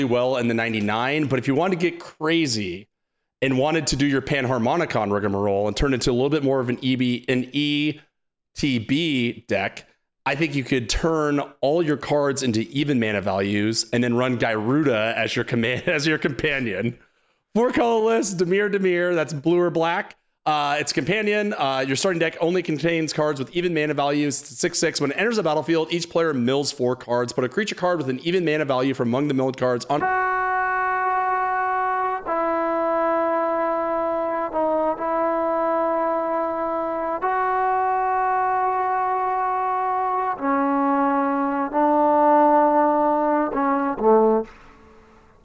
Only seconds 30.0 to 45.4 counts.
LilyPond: \new Staff \with { instrumentName = "trombone" } { \time 4/4 \tempo 4 = 133 fis'1~ | fis'4 e'2.~ | e'2 dis'4 e'4~ | e'1 |
fis'1~ | fis'2. cis'4~ | cis'2 d'2~ | d'2 cis'4 a4 | }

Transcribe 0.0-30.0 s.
well in the 99. But if you want to get crazy and wanted to do your Panharmonicon rigmarole and turn it into a little bit more of an EB an ETB deck, I think you could turn all your cards into even mana values and then run Gyruda as your command as your companion. Four colorless, Dimir Dimir, that's blue or black. Uh, it's companion. Uh, your starting deck only contains cards with even mana values. It's 6 6. When it enters the battlefield, each player mills four cards. Put a creature card with an even mana value from among the milled cards on